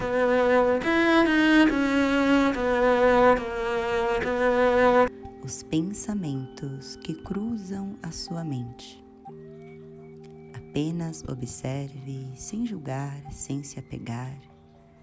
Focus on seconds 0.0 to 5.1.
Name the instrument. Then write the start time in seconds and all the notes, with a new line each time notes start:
cello
0.00 B3
0.84 E4
1.26 D#4
1.69 C#4
2.54 B3
3.36 A#3
4.23 B3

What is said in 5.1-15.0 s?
os pensamentos que cruzam a sua mente. Apenas observe sem julgar, sem se apegar.